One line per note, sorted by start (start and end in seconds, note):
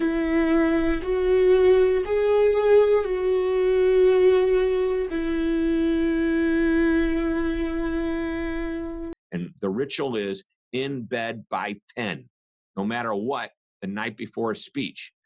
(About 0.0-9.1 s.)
0.00 1.01 E4
1.02 2.03 F#4
2.05 3.04 G#4
3.04 5.08 F#4
5.10 9.13 E4